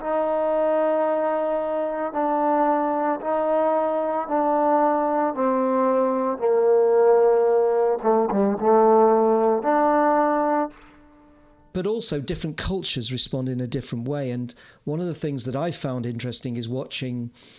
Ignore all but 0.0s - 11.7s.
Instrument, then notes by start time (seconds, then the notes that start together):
trombone
0.00 D#4
2.12 D4
3.20 D#4
4.28 D4
5.34 C4
6.37 A#3
8.03 A3
8.30 G3
8.60 A3
9.62 D4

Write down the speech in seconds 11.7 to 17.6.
but also different cultures respond in a different way. And one of the things that I found interesting is watching